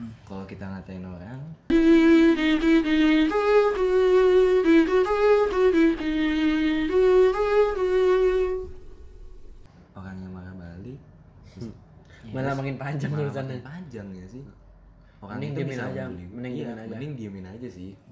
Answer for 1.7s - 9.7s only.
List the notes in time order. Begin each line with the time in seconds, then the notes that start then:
1.70 E4
2.36 D#4
2.61 E4
2.83 D#4
3.30 G#4
3.75 F#4
4.64 E4
4.87 F#4
5.05 G#4
5.51 F#4
5.72 E4
5.99 D#4
6.88 F#4
7.33 G#4
7.75 F#4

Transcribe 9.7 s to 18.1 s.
orangnya marah balik, terus malah makin panjang malah urusannya makin panjang ya sih. Orang Mending itu diemin bisa aja, bully. mending Iya, aja. Mending diemin aja sih.